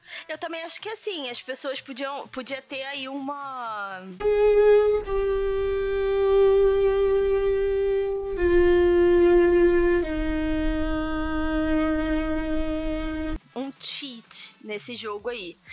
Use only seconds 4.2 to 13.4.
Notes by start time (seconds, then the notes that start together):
4.20 G#4
5.05 G4
8.37 F4
10.02 D#4